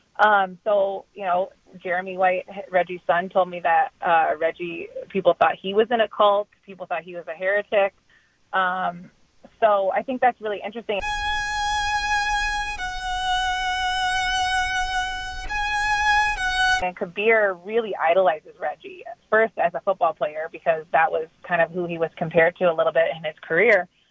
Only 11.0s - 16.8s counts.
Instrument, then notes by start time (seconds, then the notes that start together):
violin
11.00 G#5
12.77 F#5
15.49 G#5
16.36 F#5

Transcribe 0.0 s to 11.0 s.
Um, so you know Jeremy White, Reggie's son, told me that uh, Reggie people thought he was in a cult. People thought he was a heretic. Um, so I think that's really interesting.